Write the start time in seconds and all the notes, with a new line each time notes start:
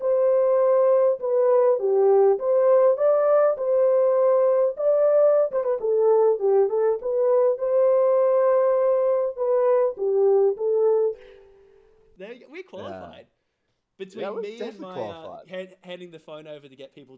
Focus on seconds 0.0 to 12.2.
0.00 C5
1.19 B4
1.79 G4
2.38 C5
2.97 D5
3.57 C5
4.77 D5
5.51 C5
5.63 B4
5.80 A4
6.39 G4
6.69 A4
7.01 B4
7.58 C5
9.36 B4
9.97 G4
10.57 A4